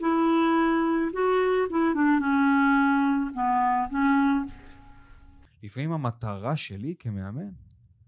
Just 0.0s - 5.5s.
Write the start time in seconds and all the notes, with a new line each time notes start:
0.00 E4
1.12 F#4
1.69 E4
1.94 D4
2.19 C#4
3.33 B3
3.89 C#4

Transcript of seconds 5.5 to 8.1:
לפעמים המטרה שלי כמאמן